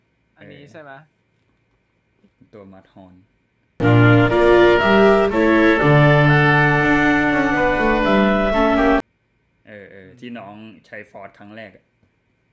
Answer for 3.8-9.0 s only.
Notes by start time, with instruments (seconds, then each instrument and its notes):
3.80 double bass A#2, viola D4, oboe F4, clarinet A#4
4.28 double bass A#3, viola F4, oboe A#4, clarinet D5
4.78 double bass G3, viola G4, clarinet E5
5.29 double bass A3, viola E4, oboe A4, clarinet C#5
5.79 double bass D3, viola D4, clarinet D5
6.28 clarinet F#5
6.81 double bass D4
7.32 double bass C#4
7.51 double bass B3, oboe B4
7.79 double bass A3
8.04 double bass G3, clarinet E5
8.51 double bass A3, viola C#4, oboe A4
8.75 double bass A#3, oboe G4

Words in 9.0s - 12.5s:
เออเออที่น้องใช้ฟอร์ดครั้งแรกอะ